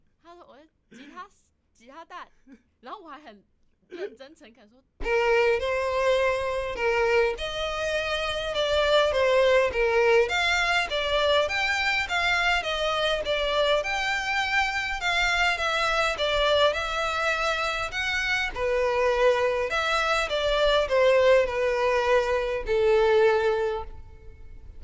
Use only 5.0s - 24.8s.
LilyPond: \new Staff \with { instrumentName = "violin" } { \time 4/4 \tempo 4 = 102 ais'4 c''2 ais'4 | dis''2 d''4 c''4 | ais'4 f''4 d''4 g''4 | f''4 dis''4 d''4 g''4~ |
g''4 f''4 e''4 d''4 | e''2 fis''4 b'4~ | b'4 e''4 d''4 c''4 | b'2 a'2 | }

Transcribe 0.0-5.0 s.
他说我是吉他吉他蛋，然后我还很认真诚恳说